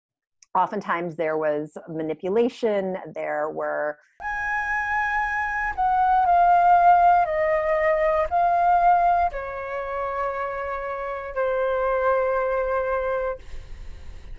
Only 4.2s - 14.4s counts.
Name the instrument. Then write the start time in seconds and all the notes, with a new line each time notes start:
flute
4.20 G#5
5.75 F#5
6.26 F5
7.25 D#5
8.29 F5
9.31 C#5
11.35 C5